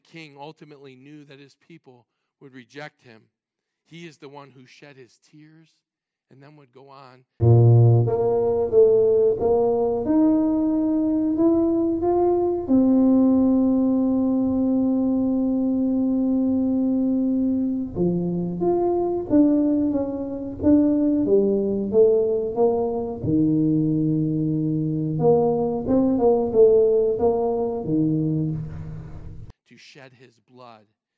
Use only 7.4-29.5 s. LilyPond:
\new Staff \with { instrumentName = "tuba" } { \time 4/4 \tempo 4 = 91 ais,4 ais4 a4 ais4 | dis'2 e'4 f'4 | c'1~ | c'1 |
f4 f'4 d'4 cis'4 | d'4 g4 a4 ais4 | dis2. ais4 | c'8 ais8 a4 ais4 dis4 | }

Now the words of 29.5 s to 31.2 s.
to shed his blood